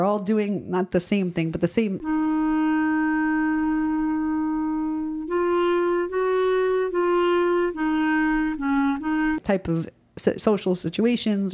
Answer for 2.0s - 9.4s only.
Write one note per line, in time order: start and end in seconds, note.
2.00 5.27 D#4
5.27 6.09 F4
6.09 6.91 F#4
6.91 7.73 F4
7.73 8.55 D#4
8.56 8.98 C#4
8.99 9.38 D#4